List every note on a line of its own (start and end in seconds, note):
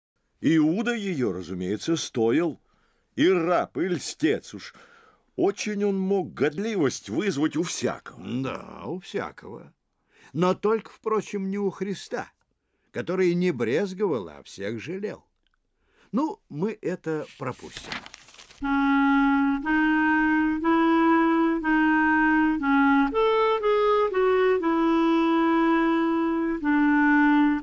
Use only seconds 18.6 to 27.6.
18.62 19.62 C#4
19.62 20.60 D#4
20.60 21.60 E4
21.60 22.59 D#4
22.59 23.09 C#4
23.11 23.60 A4
23.60 24.10 G#4
24.10 24.60 F#4
24.60 26.60 E4
26.60 27.60 D4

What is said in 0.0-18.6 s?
Иуда ее, разумеется, стоил. И раб, и льстец уж. Очень он мог годливость вызвать у всякого. Да, у всякого. Но только, впрочем, не у Христа, который не брезговал, а всех жалел. Ну, мы это пропустим.